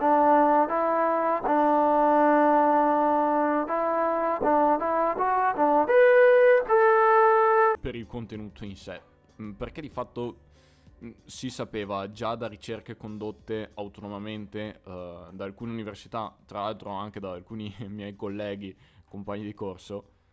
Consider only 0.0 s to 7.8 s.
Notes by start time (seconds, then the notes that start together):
0.00 D4
0.68 E4
1.46 D4
3.67 E4
4.43 D4
4.79 E4
5.18 F#4
5.56 D4
5.88 B4
6.68 A4